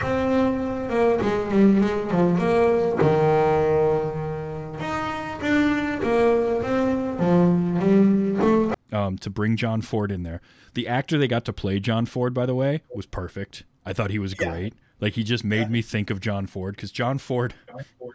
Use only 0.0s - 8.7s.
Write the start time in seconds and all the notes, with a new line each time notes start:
0.01 C4
0.89 A#3
1.21 G#3
1.51 G3
1.80 G#3
2.11 F3
2.38 A#3
3.01 D#3
4.80 D#4
5.41 D4
6.02 A#3
6.62 C4
7.19 F3
7.79 G3
8.41 A3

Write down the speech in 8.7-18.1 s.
um, to bring John Ford in there. The actor they got to play John Ford, by the way, was perfect. I thought he was Yeah. great. Like he just made me think of John Ford because John Ford.